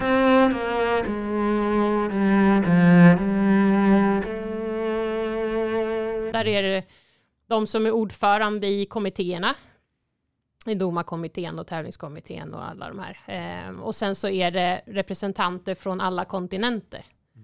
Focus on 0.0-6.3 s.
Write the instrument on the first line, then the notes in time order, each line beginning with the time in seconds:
cello
0.00 C4
0.51 A#3
1.06 G#3
2.10 G3
2.66 F3
3.17 G3
4.23 A3